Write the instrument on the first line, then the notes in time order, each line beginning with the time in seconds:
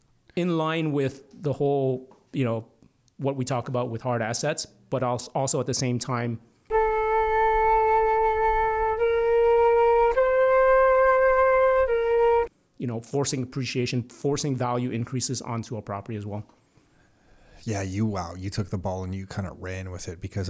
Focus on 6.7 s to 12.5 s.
flute
6.70 A4
8.98 A#4
10.16 C5
11.87 A#4